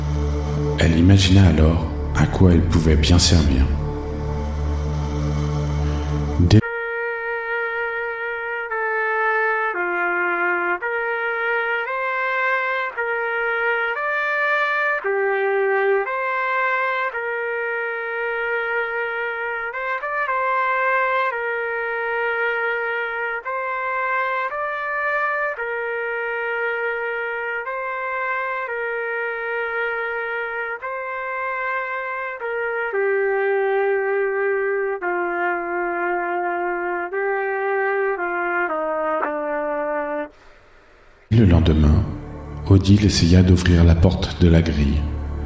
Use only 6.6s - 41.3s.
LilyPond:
\new Staff \with { instrumentName = "trumpet" } { \time 4/4 \tempo 4 = 57 ais'2 a'4 f'4 | ais'4 c''4 ais'4 d''4 | g'4 c''4 ais'2~ | ais'8 c''16 d''16 c''4 ais'2 |
c''4 d''4 ais'2 | c''4 ais'2 c''4~ | c''8 ais'8 g'2 f'4~ | f'4 g'4 f'8 dis'8 d'4 | }